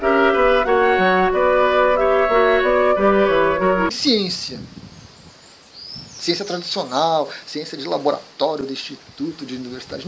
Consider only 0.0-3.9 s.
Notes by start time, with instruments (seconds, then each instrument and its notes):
0.00 bassoon C#4, clarinet G4, oboe A#4, flute E5
0.32 bassoon B3, oboe B4
0.64 bassoon A#3, clarinet F#4, oboe C#5, flute F#5
0.97 bassoon F#3
1.32 bassoon B3, oboe B4, flute D5
1.95 clarinet G4, oboe C#5, flute E5
2.28 bassoon A#3, clarinet F#4
2.62 bassoon B3, flute D5
2.95 bassoon G3, clarinet G4, oboe B4
3.26 bassoon E3, flute C#5
3.57 bassoon F#3, clarinet F#4, oboe A#4
3.76 clarinet E4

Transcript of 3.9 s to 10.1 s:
ciência. Ciência tradicional, ciência de laboratório, de instituto, de universidade,